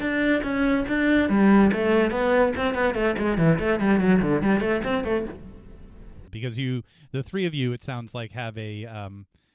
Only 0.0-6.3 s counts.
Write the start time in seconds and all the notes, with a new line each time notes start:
0.00 D4
0.43 C#4
0.87 D4
1.29 G3
1.72 A3
2.11 B3
2.56 C4
2.74 B3
2.94 A3
3.18 G#3
3.37 E3
3.59 A3
3.79 G3
4.00 F#3
4.21 D3
4.42 G3
4.60 A3
4.84 C4
5.04 A3